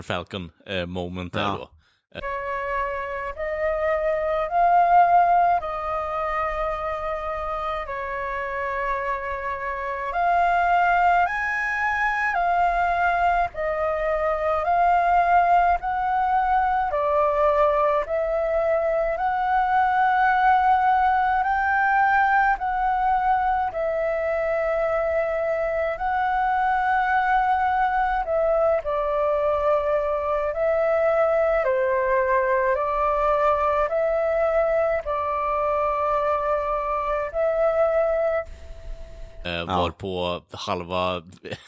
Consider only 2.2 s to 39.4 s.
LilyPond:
\new Staff \with { instrumentName = "flute" } { \time 4/4 \tempo 4 = 53 cis''4 dis''4 f''4 dis''4~ | dis''4 cis''2 f''4 | gis''4 f''4 dis''4 f''4 | fis''4 d''4 e''4 fis''4~ |
fis''4 g''4 fis''4 e''4~ | e''4 fis''2 e''8 d''8~ | d''4 e''4 c''4 d''4 | e''4 d''2 e''4 | }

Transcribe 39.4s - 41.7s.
Eh, Varpå halva